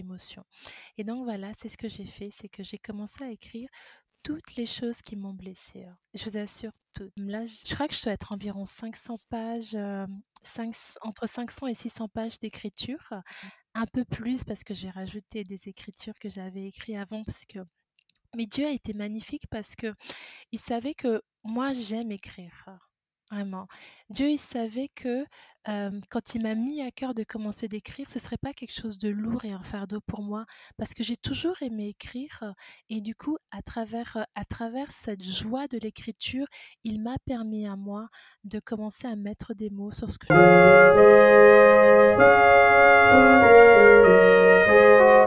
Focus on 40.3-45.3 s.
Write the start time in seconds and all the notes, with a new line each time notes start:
40.30 F3 G#4 C#5 F5
40.63 F#3
40.92 G#3 C5 D#5
42.16 C#4 C#5 F5
43.11 C4
43.40 A#3 A#4
43.74 G#3
44.03 F#3 D#5
44.65 G#3 G#4 C5
44.98 F#4